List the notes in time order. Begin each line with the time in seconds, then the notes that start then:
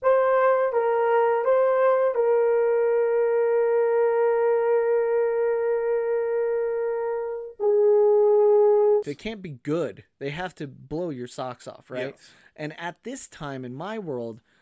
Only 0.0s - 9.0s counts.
0.02 C5
0.72 A#4
1.45 C5
2.14 A#4
7.59 G#4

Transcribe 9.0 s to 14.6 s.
They can't be good. They have to blow your socks off, right? Yes. And at this time in my world,